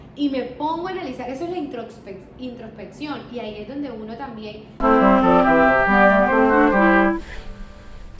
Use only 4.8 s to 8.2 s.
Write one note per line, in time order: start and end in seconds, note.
4.80 5.00 A3
4.80 5.87 C4
4.80 5.21 E4
4.80 5.24 C5
5.00 5.21 G3
5.21 5.43 F3
5.21 5.43 A4
5.21 5.44 D5
5.43 5.66 E3
5.43 6.49 G4
5.43 5.87 E5
5.66 5.86 C3
5.86 6.28 G3
5.86 6.09 B3
5.86 6.27 D5
6.09 6.19 A3
6.19 6.30 B3
6.27 6.71 A3
6.27 6.51 C4
6.27 7.12 C5
6.49 6.73 D4
6.49 6.70 F#4
6.70 7.14 G3
6.70 7.19 E4
6.70 7.13 G4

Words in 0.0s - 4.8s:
Y me pongo a analizar, eso es la introspección y ahí es donde uno también,